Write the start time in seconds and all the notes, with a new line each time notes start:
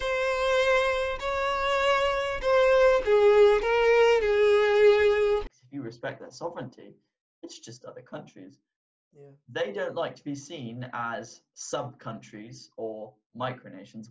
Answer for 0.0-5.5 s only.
0.00 C5
1.19 C#5
2.41 C5
3.05 G#4
3.62 A#4
4.21 G#4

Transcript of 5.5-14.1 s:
'cause if you respect their sovereignty, it's just other countries. Yeah. They don't like to be seen as sub countries or micronations.